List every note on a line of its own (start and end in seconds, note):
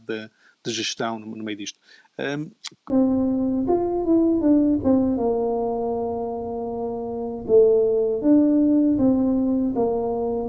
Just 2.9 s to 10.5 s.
2.90 3.66 C4
3.67 4.05 F4
4.05 4.41 E4
4.41 4.78 D4
4.83 5.17 C4
5.17 7.45 A#3
7.47 8.21 A3
8.21 8.97 D4
8.98 9.74 C4
9.75 10.48 A#3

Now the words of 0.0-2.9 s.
de, de gestão no, no meio disto. Um,